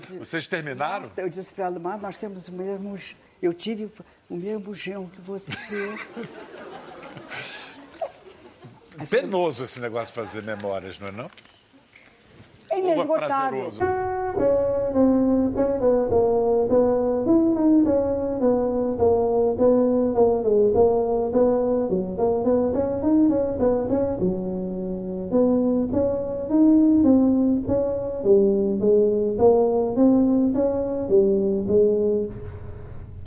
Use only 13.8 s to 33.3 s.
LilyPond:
\new Staff \with { instrumentName = "tuba" } { \time 4/4 \tempo 4 = 104 fis'4 cis'4 c'4 cis'8 b8 | ais4 b4 e'8 dis'8 cis'4 | b4 ais4 b4 ais8 gis8 | ais4 b4 fis8 ais8 b8 cis'8 |
dis'8 cis'8 b8 cis'8 fis2 | b4 cis'4 dis'4 c'4 | cis'4 g4 gis4 ais4 | c'4 cis'4 g4 gis4 | }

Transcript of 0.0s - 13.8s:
disse- Vocês terminaram? Marta, Eu disse para ela, Marta, nós temos o mesmo. Eu tive o mesmo genro que você. Penoso esse negócio de fazer memórias, não é não? É é inesgotável.